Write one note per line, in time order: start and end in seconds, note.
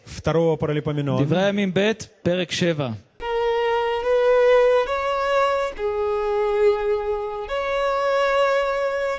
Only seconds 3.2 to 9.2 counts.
3.20 4.03 A#4
4.03 4.86 B4
4.86 5.72 C#5
5.77 7.47 G#4
7.47 9.19 C#5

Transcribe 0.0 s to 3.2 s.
второго Паралипоменон. דברי הימים ב', פרק 7.